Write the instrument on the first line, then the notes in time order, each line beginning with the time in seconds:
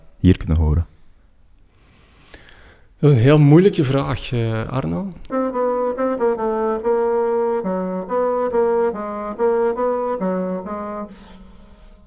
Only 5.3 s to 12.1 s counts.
bassoon
5.30 C4
5.52 B3
5.96 C4
6.18 A#3
6.36 A3
6.83 A#3
7.62 F#3
8.08 B3
8.51 A#3
8.92 G#3
9.37 A#3
9.74 B3
10.19 F#3
10.64 G#3